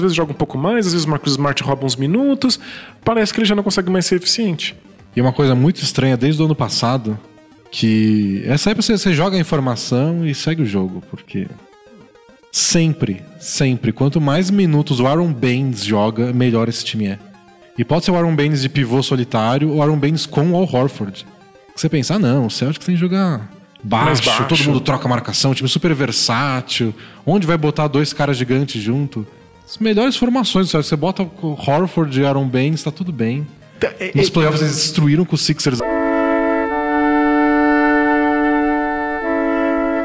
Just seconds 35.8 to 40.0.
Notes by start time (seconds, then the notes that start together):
35.80 C#4 E4 A4 E5
36.68 D4 F#5
39.21 C#4 E4 E5